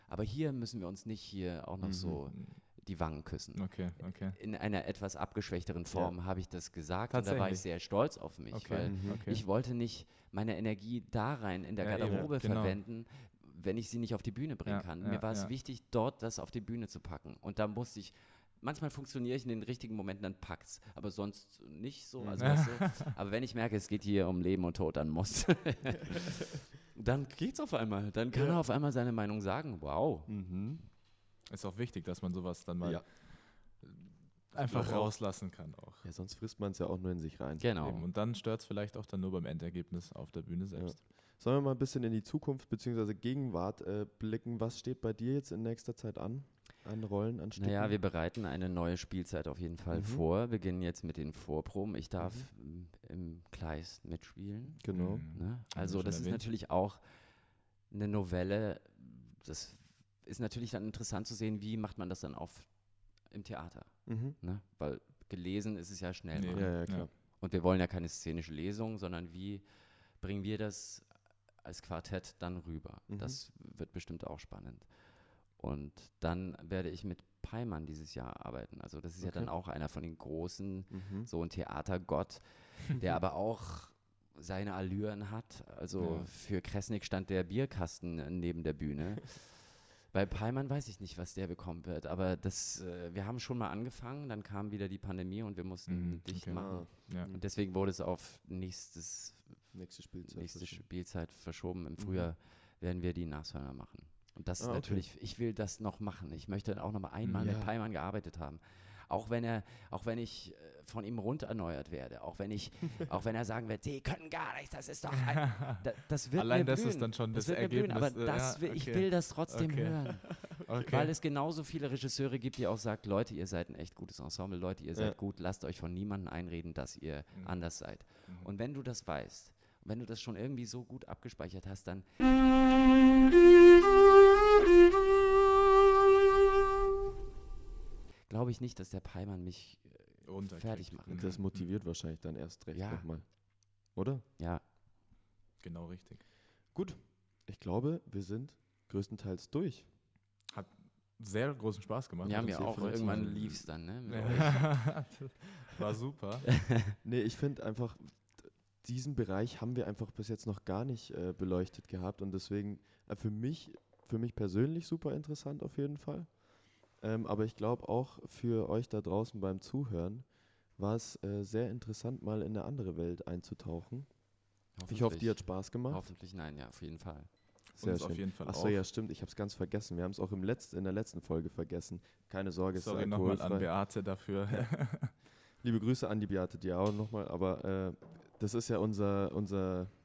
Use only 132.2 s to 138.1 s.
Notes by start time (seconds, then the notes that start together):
132.20 C4
133.32 F4
133.81 G4
134.36 G#4
134.65 F4
134.91 G4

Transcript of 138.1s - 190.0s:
glaube ich nicht, dass der Peimann mich, äh, fertig machen. Und das motiviert wahrscheinlich dann erst recht Ja. nochmal. Oder? ja, Genau richtig. Gut. Ich glaube, wir sind größtenteils durch. Hat sehr großen Spaß gemacht. ja mir auch, irgendwann lief es dann, ne? War super. Nee, ich finde einfach, diesen Bereich haben wir einfach bis jetzt noch gar nicht äh, beleuchtet gehabt und deswegen äh, für mich, für mich persönlich super interessant auf jeden Fall. Ähm, aber ich glaube auch für euch da draußen beim Zuhören war es äh, sehr interessant, mal in eine andere Welt einzutauchen. Ich hoffe, dir hat Spaß gemacht. Hoffentlich nein, ja, auf jeden Fall. Sehr Uns schön. auf jeden Fall Achso, auch. ja, stimmt. Ich habe es ganz vergessen. Wir haben es auch im Letz-, in der letzten Folge vergessen. Keine Sorge, es Sorry ist nochmal an. Beate dafür. Liebe Grüße an die Beate Diao nochmal, aber äh, das ist ja unser, unser